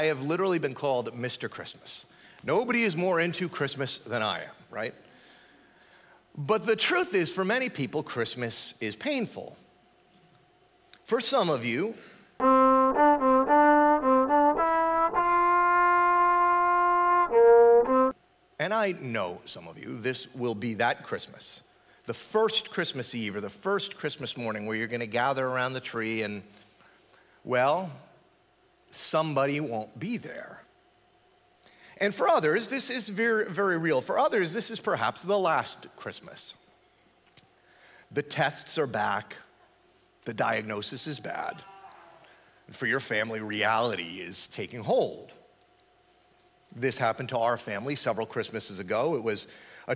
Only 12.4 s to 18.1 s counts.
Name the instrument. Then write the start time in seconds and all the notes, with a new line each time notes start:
trombone
12.40 C4
12.95 D4
13.19 C4
13.47 D4
14.01 C4
14.27 D4
14.57 E4
15.15 F4
17.30 A#3
17.85 C4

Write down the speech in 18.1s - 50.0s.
and I know some of you, this will be that Christmas. The first Christmas Eve or the first Christmas morning where you're going to gather around the tree and, well, somebody won't be there. And for others, this is very, very real. For others, this is perhaps the last Christmas. The tests are back, the diagnosis is bad. And for your family, reality is taking hold. This happened to our family several Christmases ago. It was a